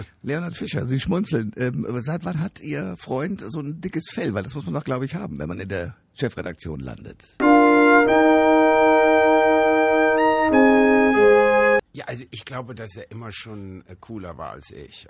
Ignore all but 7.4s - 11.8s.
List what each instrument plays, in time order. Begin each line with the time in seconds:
7.40 tuba D4, trombone F4, horn A#4, trumpet F5
8.05 trombone D#4, tuba D#4, trumpet G5
10.17 trumpet A#5
10.49 tuba C4, horn G#4, trumpet G#5
11.13 tuba G#3, trombone G#4, horn C5